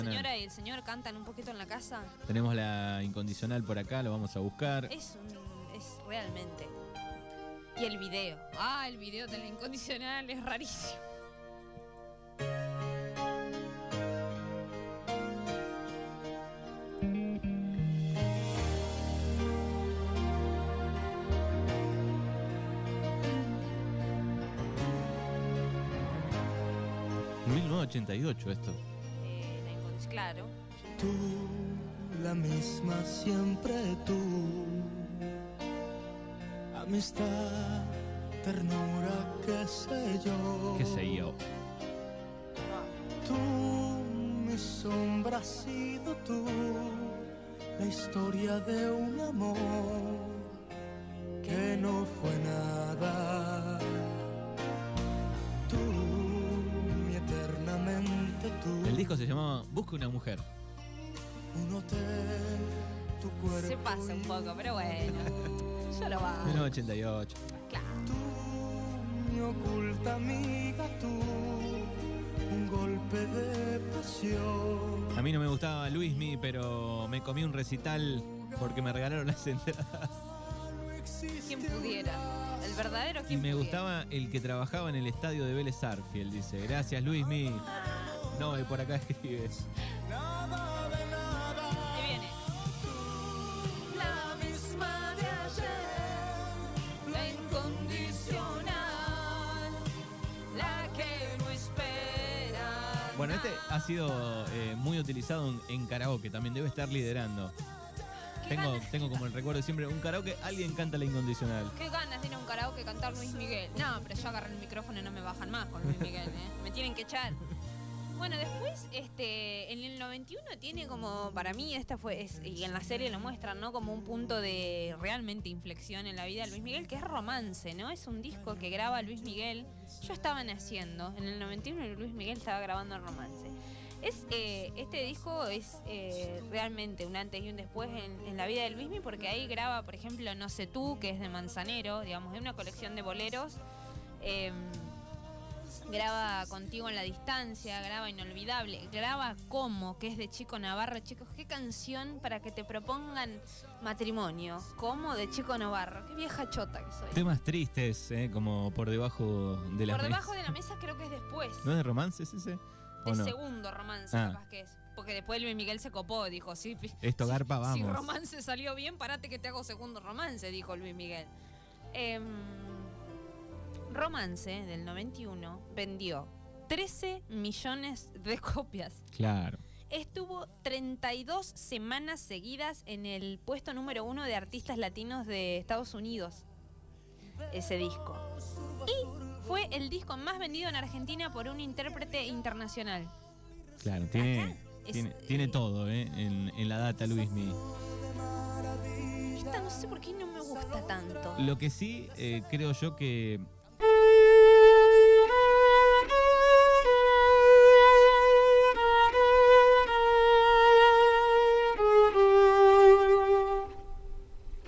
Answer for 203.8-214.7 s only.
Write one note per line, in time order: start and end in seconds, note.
203.80 205.28 A4
205.28 206.04 B4
206.09 206.84 C#5
206.84 208.74 B4
208.74 209.12 A#4
209.12 209.86 B4
209.86 211.75 A#4
211.75 212.13 G#4
212.13 213.65 G4